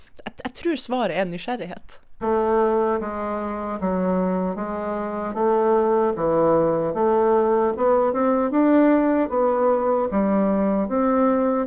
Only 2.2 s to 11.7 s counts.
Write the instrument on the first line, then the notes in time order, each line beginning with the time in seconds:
bassoon
2.21 A3
3.00 G#3
3.80 F#3
4.55 G#3
5.34 A3
6.16 E3
6.94 A3
7.76 B3
8.12 C4
8.51 D4
9.29 B3
10.11 G3
10.88 C4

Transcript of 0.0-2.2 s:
Jeg, jeg tror svaret er nysgjerrighet.